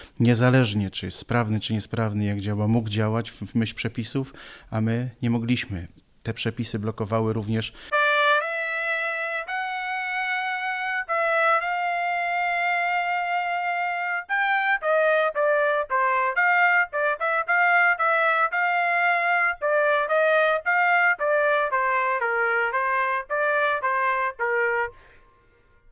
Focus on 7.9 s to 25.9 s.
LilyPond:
\new Staff \with { instrumentName = "trumpet" } { \time 4/4 \tempo 4 = 113 d''4 e''2 fis''4~ | fis''2 e''4 f''4~ | f''1 | g''4 dis''4 d''4 c''4 |
f''4 d''8 e''8 f''4 e''4 | f''2 d''4 dis''4 | f''4 d''4 c''4 ais'4 | c''4 d''4 c''4 ais'4 | }